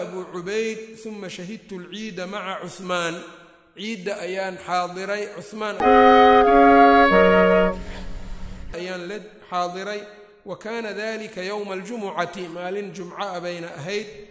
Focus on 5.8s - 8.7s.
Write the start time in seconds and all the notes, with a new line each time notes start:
5.80 C4 G#4 D#5 F#5
6.43 C#4 C#5 F5
7.08 F#3 A#4 D#5